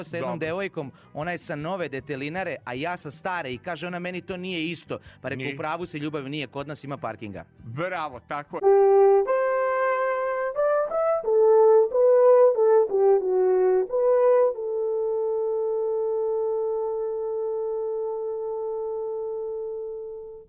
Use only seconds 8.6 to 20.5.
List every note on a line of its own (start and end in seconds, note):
8.61 9.26 G4
9.26 10.55 C5
10.55 10.88 D5
10.90 11.23 E5
11.24 11.90 A4
11.91 12.54 B4
12.54 12.87 A4
12.89 13.20 G4
13.20 13.86 F#4
13.89 14.55 B4
14.55 20.48 A4